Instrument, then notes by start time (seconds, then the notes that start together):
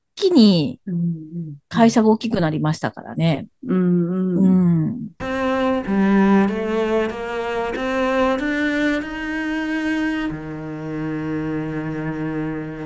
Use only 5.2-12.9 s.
cello
5.20 C4
5.86 G3
6.49 A3
7.10 A#3
7.75 C4
8.39 D4
9.02 D#4
10.30 D#3